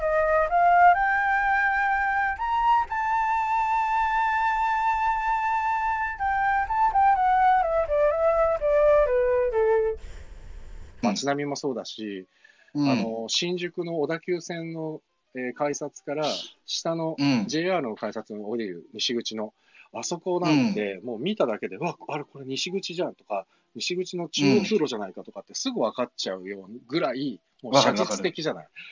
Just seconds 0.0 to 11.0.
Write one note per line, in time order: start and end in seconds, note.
0.00 0.48 D#5
0.49 0.94 F5
0.94 2.37 G5
2.37 2.85 A#5
2.89 6.18 A5
6.18 6.66 G5
6.68 6.92 A5
6.92 7.15 G5
7.15 7.62 F#5
7.62 7.86 E5
7.87 8.10 D5
8.10 8.58 E5
8.60 9.06 D5
9.06 9.51 B4
9.51 9.99 A4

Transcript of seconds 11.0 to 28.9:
街並みもそうだし、うん。あの新宿の小田急線の、えー改札から下のうん。JR の改札に降りる西口の、あそこなんで、もう見ただけで、うわ、あれ、これ西口じゃんとか、西口の中央通路じゃないかとかってすぐ分かっちゃうようぐらい、もう写実的じゃない。